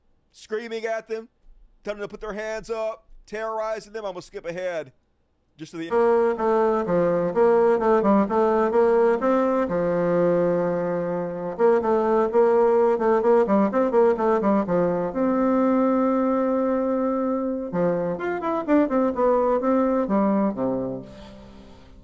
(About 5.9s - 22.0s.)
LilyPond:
\new Staff \with { instrumentName = "bassoon" } { \time 4/4 \tempo 4 = 127 ais4 a4 f4 ais4 | a8 g8 a4 ais4 c'4 | f1 | ais8 a4 ais4. a8 ais8 |
g8 c'8 ais8 a8 g8 f4 c'8~ | c'1~ | c'4 f4 f'8 e'8 d'8 c'8 | b4 c'4 g4 c4 | }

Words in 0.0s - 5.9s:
screaming at them, telling them to put their hands up, terrorizing them. I'm going to skip ahead just to the